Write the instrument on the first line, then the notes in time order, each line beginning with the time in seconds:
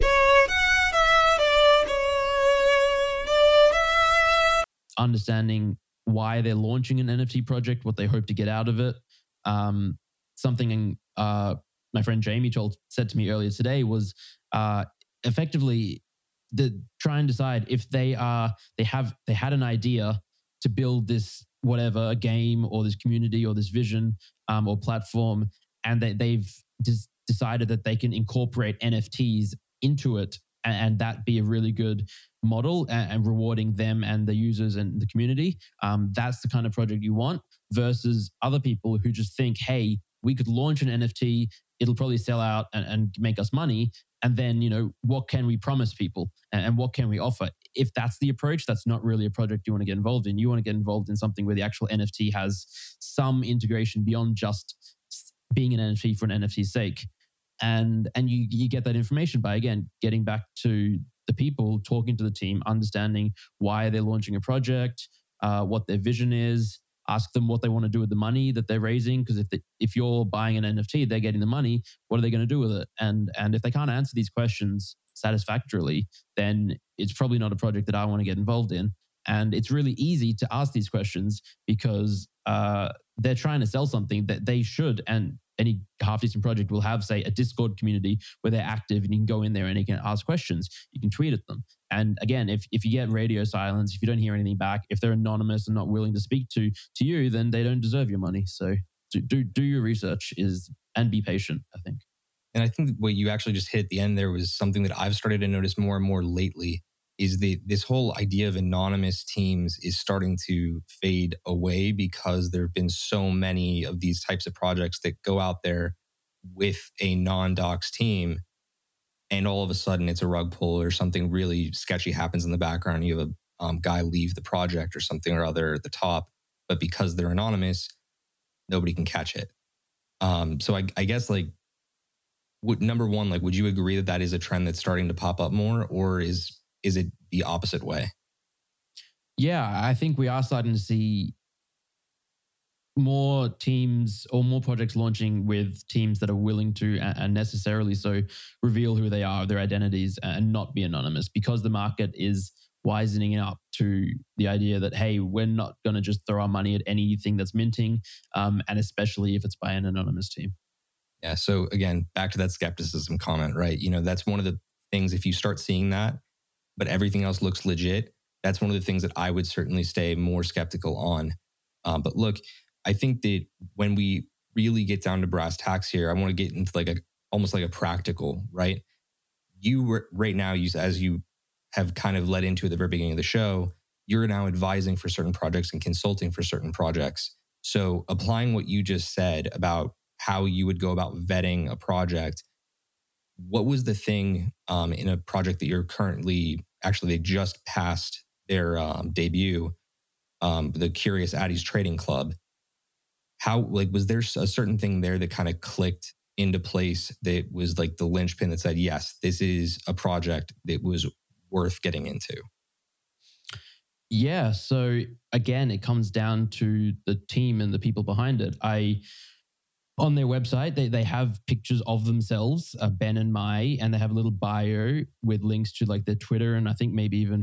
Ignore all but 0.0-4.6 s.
violin
0.01 C#5
0.48 F#5
0.92 E5
1.38 D5
1.87 C#5
3.26 D5
3.72 E5